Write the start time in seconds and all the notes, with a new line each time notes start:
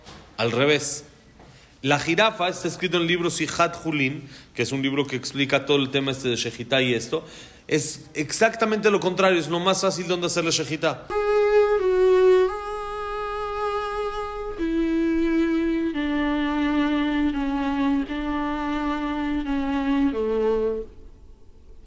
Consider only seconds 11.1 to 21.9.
11.10 G#4
11.79 F#4
12.48 G#4
14.58 E4
15.94 D4
17.33 C#4
18.08 D4
19.45 C#4
20.12 A3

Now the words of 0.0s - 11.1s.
Al revés. La jirafa está escrito en el libro Sihat Julin, que es un libro que explica todo el tema este de Shejitá y esto. Es exactamente lo contrario, es lo más fácil donde hacerle Shejitá.